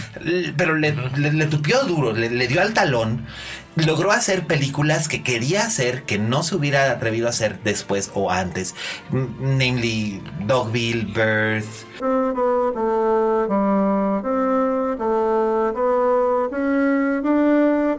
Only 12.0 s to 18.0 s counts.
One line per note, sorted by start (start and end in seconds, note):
12.00 12.34 C4
12.34 12.71 B3
12.74 13.48 A3
13.48 14.22 G3
14.22 14.97 C4
14.98 15.73 A3
15.74 16.49 B3
16.50 17.22 C#4
17.22 17.97 D4